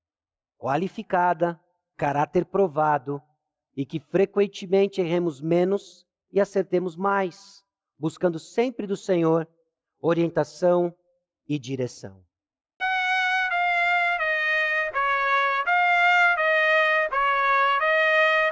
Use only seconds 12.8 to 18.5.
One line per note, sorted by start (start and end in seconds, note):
12.80 13.50 F#5
13.50 14.18 F5
14.18 14.90 D#5
14.94 15.65 C#5
15.65 16.36 F5
16.36 17.08 D#5
17.11 17.79 C#5
17.79 18.51 D#5